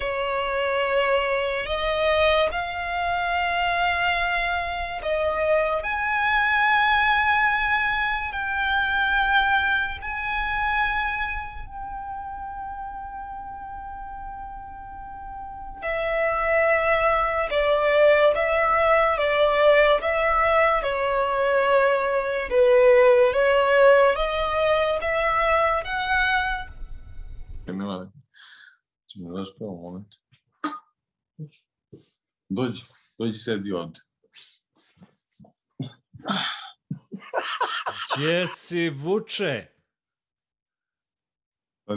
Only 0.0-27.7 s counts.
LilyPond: \new Staff \with { instrumentName = "violin" } { \time 4/4 \tempo 4 = 72 cis''2 dis''4 f''4~ | f''2 dis''4 gis''4~ | gis''2 g''2 | gis''2 g''2~ |
g''2. e''4~ | e''4 d''4 e''4 d''4 | e''4 cis''2 b'4 | cis''4 dis''4 e''4 fis''4 | }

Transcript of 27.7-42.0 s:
je nema. Čemo daš prvo moment. Dođi, dođi sedi ovde. Gdje si vuče? To